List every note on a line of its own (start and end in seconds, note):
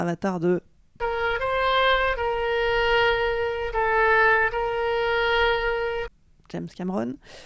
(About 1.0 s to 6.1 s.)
1.00 1.39 A#4
1.39 2.17 C5
2.17 3.72 A#4
3.73 4.51 A4
4.52 6.08 A#4